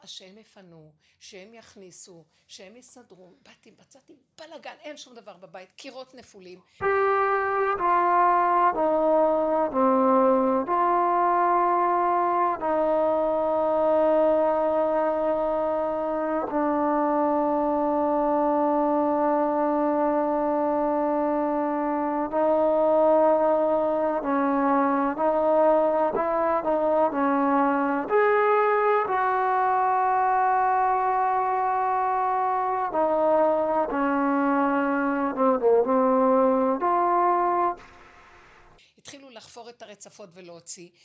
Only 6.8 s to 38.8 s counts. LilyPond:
\new Staff \with { instrumentName = "trombone" } { \time 4/4 \tempo 4 = 62 g'4 f'4 dis'4 c'4 | f'2 dis'2~ | dis'2 d'2~ | d'1 |
dis'2 cis'4 dis'4 | e'8 dis'8 cis'4 gis'4 fis'4~ | fis'2. dis'4 | cis'4. c'16 ais16 c'4 f'4 | }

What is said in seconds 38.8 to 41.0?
התחילו לחפור את הרצפות ולהוציא.